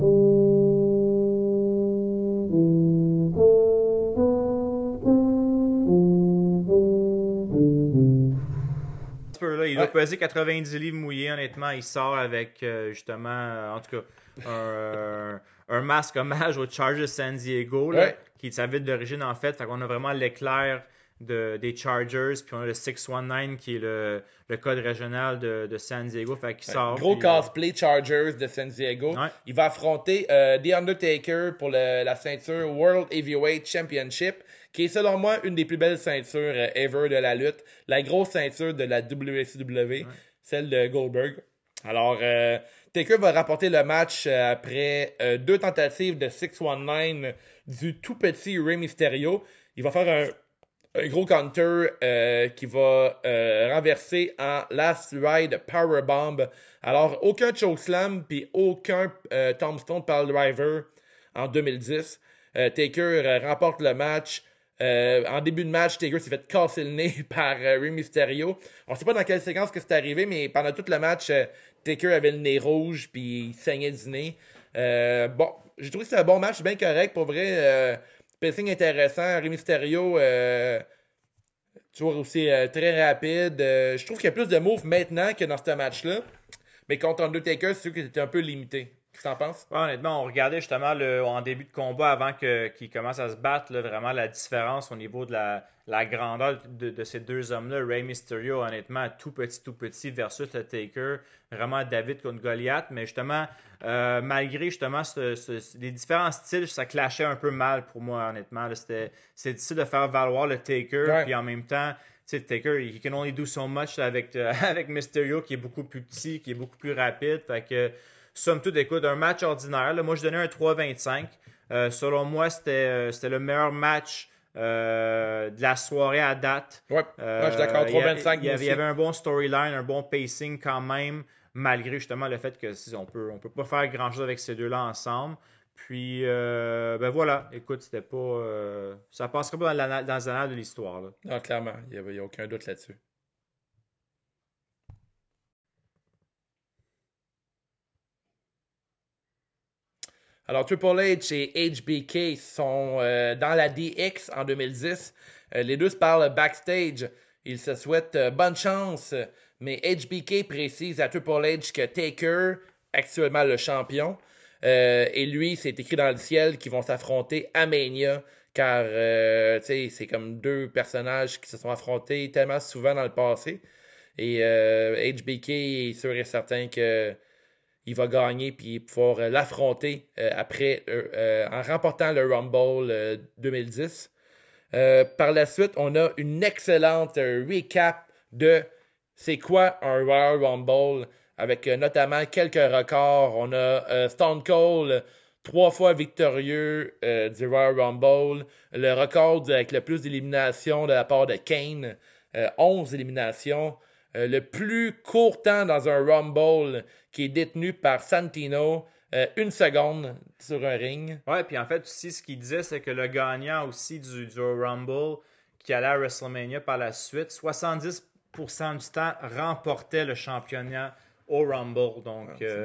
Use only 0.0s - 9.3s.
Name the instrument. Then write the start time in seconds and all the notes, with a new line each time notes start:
tuba
0.00 G3
2.49 E3
3.35 A3
4.15 B3
5.04 C4
5.86 F3
6.67 G3
7.51 D3
7.92 C3